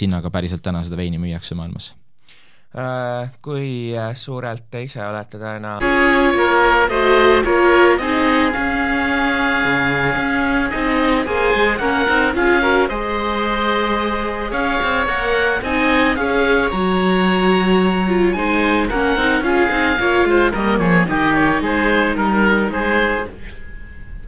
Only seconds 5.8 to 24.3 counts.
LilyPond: <<
  \new Staff \with { instrumentName = "oboe" } { \time 4/4 \tempo 4 = 110 cis''2 dis''4 cis''4 | dis''4 f''2.~ | f''4 dis''4 gis''4 fis''4 | f''4 dis''2. |
f''4 fis''4 gis''4 f''4 | ais''2. gis''4 | fis''4 f''2 dis''8 cis''8 | dis''8 cis''8 c''4 ais'4 c''4 | }
  \new Staff \with { instrumentName = "oboe" } { \time 4/4 gis'4 ais'4 c''4 ais'4 | gis'1~ | gis'2 c''4 ais'4 | gis'8 ais'8 c''2. |
cis''2 dis''4 cis''4~ | cis''2. c''4 | ais'4 gis'4 cis''8 c''8 ais'8 gis'8 | g'4 gis'4 ais'4 gis'4 | }
  \new Staff \with { instrumentName = "viola" } { \time 4/4 f'2 fis'4 f'4 | dis'4 cis'2.~ | cis'4 dis'4 gis'4 cis'8 dis'8 | f'8 fis'8 gis'2.~ |
gis'4 ais'4 dis'4 gis'4 | fis'2~ fis'8 f'8 dis'4 | cis'8 dis'8 f'8 dis'8 f'4 ais4 | dis'1 | }
  \new Staff \with { instrumentName = "cello" } { \time 4/4 cis'4 ais4 a4 ais4 | c'4 cis'2 cis4 | cis'4 c'4 ais8 gis8 ais8 c'8 | cis'4 gis2. |
cis'8 c'8 ais4 c'4 cis'4 | fis2. gis4 | ais8 c'8 cis'8 c'8 ais8 gis8 g8 f8 | dis4 gis4 g4 gis4 | }
>>